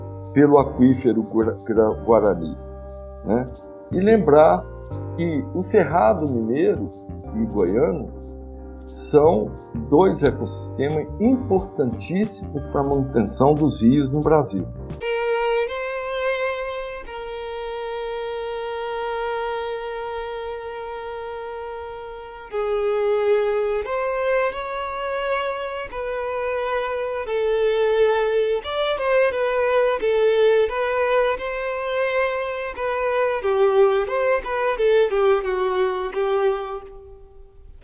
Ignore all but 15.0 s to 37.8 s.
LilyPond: \new Staff \with { instrumentName = "violin" } { \time 4/4 \tempo 4 = 88 ais'4 c''2 ais'4~ | ais'1~ | ais'2. gis'4~ | gis'4 c''4 cis''2 |
b'2 a'2 | d''8 c''8 b'4 a'4 b'4 | c''2 b'4 g'4 | c''8 b'8 a'8 g'8 fis'4 g'4 | }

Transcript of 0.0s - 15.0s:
pelo aquífero Guarani, né? E lembrar que o Cerrado Mineiro e Goiano são dois ecossistemas importantíssimos para a manutenção dos rios no Brasil.